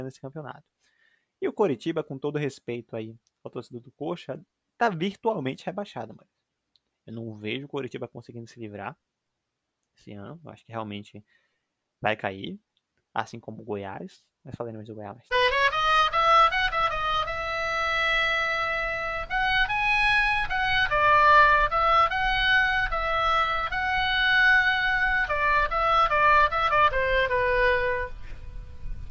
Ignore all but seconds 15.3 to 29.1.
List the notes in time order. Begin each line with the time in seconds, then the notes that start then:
15.31 B4
15.50 C#5
15.71 D#5
16.11 E5
16.51 F#5
16.71 E5
16.89 D#5
17.26 E5
19.29 F#5
19.68 G#5
20.49 F#5
20.90 D5
21.70 E5
22.09 F#5
22.91 E5
23.71 F#5
25.28 D5
25.70 E5
26.09 D5
26.50 E5
26.70 D5
26.91 C5
27.29 B4